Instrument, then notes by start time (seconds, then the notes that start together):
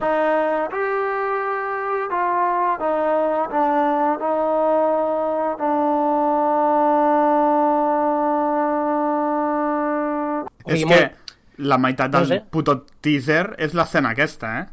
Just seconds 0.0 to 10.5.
trombone
0.00 D#4
0.70 G4
2.10 F4
2.79 D#4
3.50 D4
4.19 D#4
5.58 D4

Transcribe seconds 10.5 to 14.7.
O És sigui, que molt... la meitat del No sé. puto teaser és l'escena aquesta, eh?